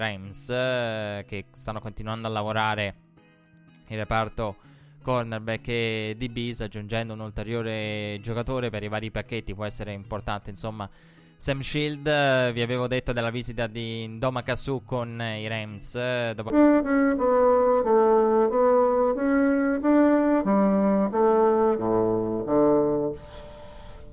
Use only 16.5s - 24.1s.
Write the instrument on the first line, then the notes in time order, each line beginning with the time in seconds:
bassoon
16.50 D4
16.83 C#4
17.17 B3
17.83 A3
18.49 B3
19.15 C#4
19.81 D4
20.44 G3
21.11 A3
21.77 A2
22.46 D3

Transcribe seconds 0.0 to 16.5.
Rams, eh, che stanno continuando a lavorare il reparto cornerback e DBs, aggiungendo un ulteriore giocatore per i vari pacchetti. Può essere importante, insomma. Sam Shield, eh, vi avevo detto della visita di Ndoma Kasu con eh, i Rams, eh, dopo